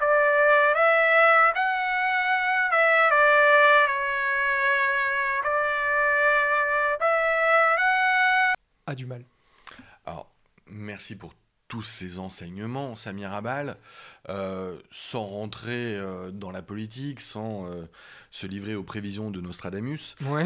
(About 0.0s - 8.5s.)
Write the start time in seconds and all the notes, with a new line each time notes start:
0.00 D5
0.74 E5
1.55 F#5
2.71 E5
3.10 D5
3.86 C#5
5.43 D5
7.00 E5
7.77 F#5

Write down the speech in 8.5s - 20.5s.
a du mal. Alors, merci pour tous ces enseignements, Samir Abal, euh, sans rentrer euh, dans la politique, sans euh, se livrer aux prévisions de Nostradamus.